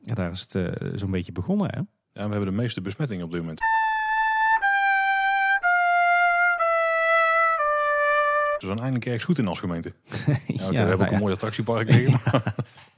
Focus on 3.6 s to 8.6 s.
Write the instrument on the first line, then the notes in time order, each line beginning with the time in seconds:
trumpet
3.60 A5
4.61 G5
5.62 F5
6.58 E5
7.58 D5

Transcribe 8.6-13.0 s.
We zijn eindelijk ergens goed in als gemeente. Ja, we hebben nou ook ja. een mooi attractiepark liggen.